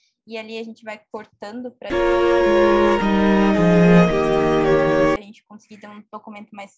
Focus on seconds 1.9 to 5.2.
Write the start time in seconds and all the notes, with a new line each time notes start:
1.90 A#3 F4 A#4 C#5
2.44 G#3
3.00 G3 D#4 D#5
3.54 F3 G#4
3.85 A#3
4.08 D#3 G4
4.64 C#5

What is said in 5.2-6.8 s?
a gente conseguir ter um documento mais